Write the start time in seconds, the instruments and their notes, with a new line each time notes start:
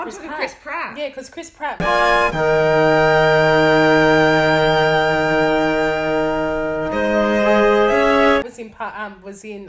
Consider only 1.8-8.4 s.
1.80 cello A#3, trombone F4, clarinet D5, violin G#5
2.32 cello D#3, trombone D#4, clarinet A#4, violin G5
6.92 cello G#3, clarinet C5, violin D#5
7.44 trombone G#4
7.88 cello C#4, clarinet C#5, violin E5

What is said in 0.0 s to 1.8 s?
Chris talking Pratt? Chris Pratt. Yeah, because Chris Pratt